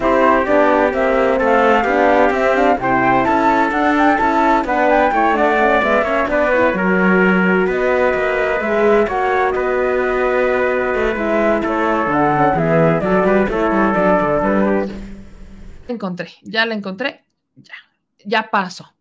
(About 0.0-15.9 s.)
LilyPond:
<<
  \new Staff \with { instrumentName = "flute" } { \time 4/4 \tempo 4 = 129 c''4 d''4 e''4 f''4~ | f''4 e''8 f''8 g''4 a''4 | fis''8 g''8 a''4 fis''8 g''4 fis''8~ | fis''8 e''4 d''8 cis''2~ |
cis''8 dis''2 e''4 fis''8~ | fis''8 dis''2.~ dis''8 | e''4 cis''4 fis''4 e''4 | d''4 cis''4 d''4 b'4 | }
  \new Staff \with { instrumentName = "trumpet" } { \time 4/4 g'2. a'4 | g'2 c''4 a'4~ | a'2 b'4 cis''8 d''8~ | d''4 cis''8 b'4 ais'4.~ |
ais'8 b'2. cis''8~ | cis''8 b'2.~ b'8~ | b'4 a'2 gis'4 | a'8 b'8 a'2~ a'8 g'8 | }
  \new Staff \with { instrumentName = "horn" } { \time 4/4 e'4 d'4 c'2 | d'4 c'8 d'8 e'2 | d'4 e'4 d'4 e'8 d'8 | cis'8 b8 cis'8 d'8 e'8 fis'4.~ |
fis'2~ fis'8 gis'4 fis'8~ | fis'1 | e'2 d'8 cis'8 b4 | fis'4 e'4 d'2 | }
  \new Staff \with { instrumentName = "cello" } { \time 4/4 c'4 b4 ais4 a4 | b4 c'4 c4 cis'4 | d'4 cis'4 b4 a4~ | a8 gis8 ais8 b4 fis4.~ |
fis8 b4 ais4 gis4 ais8~ | ais8 b2. a8 | gis4 a4 d4 e4 | fis8 g8 a8 g8 fis8 d8 g4 | }
>>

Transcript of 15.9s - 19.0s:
encontré, ya le encontré, ya ya pasó,